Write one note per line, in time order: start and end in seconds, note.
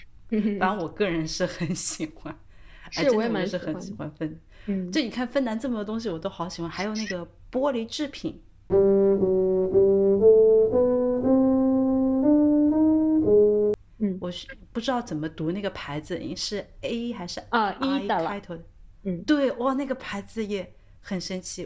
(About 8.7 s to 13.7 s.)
8.70 9.19 G3
9.19 9.69 F#3
9.72 10.19 G3
10.19 10.70 A3
10.72 11.22 B3
11.23 12.22 C4
12.22 12.71 D4
12.71 13.21 D#4
13.24 13.74 G#3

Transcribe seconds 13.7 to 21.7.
嗯，我是不知道怎么读那个牌子，是 A 还是啊 E 开头的。嗯，对，哇，那个牌子也很神奇。